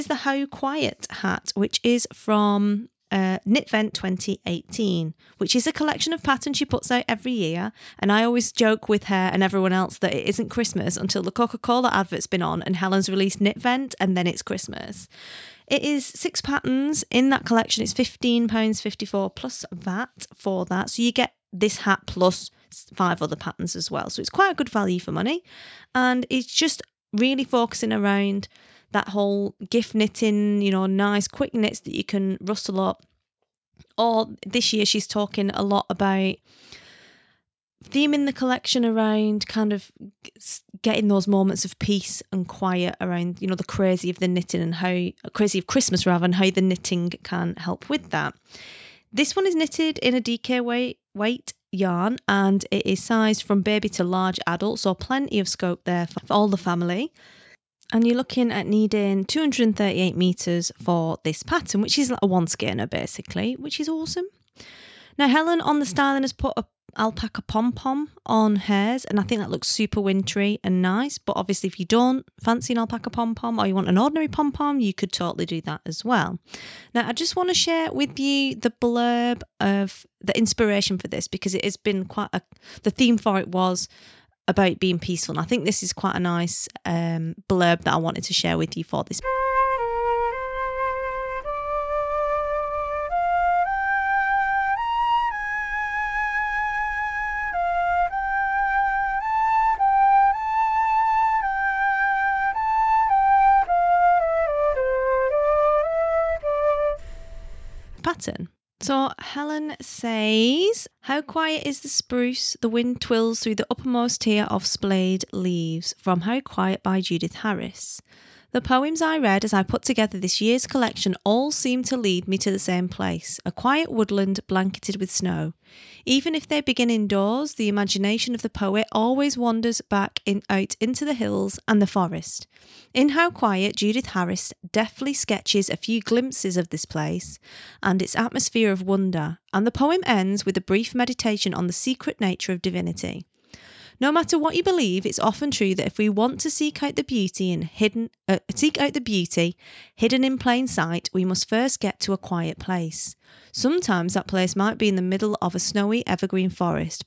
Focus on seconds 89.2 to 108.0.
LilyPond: \new Staff \with { instrumentName = "flute" } { \time 4/4 \tempo 4 = 108 c''4 ais'4 c''2 | d''2. f''4 | g''2 ais''4 gis''4~ | gis''2. f''4 |
g''2 a''4 g''4 | a''2 g''2 | a''4 g''4 f''4 e''8 d''8 | c''4 d''4 e''4 d''4 | }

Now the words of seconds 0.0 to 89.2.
is the How Quiet hat, which is from uh, Knitvent 2018, which is a collection of patterns she puts out every year. And I always joke with her and everyone else that it isn't Christmas until the Coca Cola advert's been on and Helen's released Knitvent, and then it's Christmas. It is six patterns in that collection. It's £15.54 plus VAT for that. So you get this hat plus five other patterns as well. So it's quite a good value for money. And it's just really focusing around that whole gift knitting, you know, nice quick knits that you can rustle up. Or this year, she's talking a lot about theming the collection around kind of getting those moments of peace and quiet around, you know, the crazy of the knitting and how crazy of Christmas rather, and how the knitting can help with that. This one is knitted in a DK weight, weight yarn and it is sized from baby to large adult, so plenty of scope there for all the family. And you're looking at needing 238 meters for this pattern, which is like a one skeiner basically, which is awesome. Now, Helen on the styling has put a alpaca pom pom on hers, and I think that looks super wintry and nice. But obviously, if you don't fancy an alpaca pom pom or you want an ordinary pom pom, you could totally do that as well. Now, I just want to share with you the blurb of the inspiration for this because it has been quite a the theme for it was about being peaceful. And I think this is quite a nice um, blurb that I wanted to share with you for this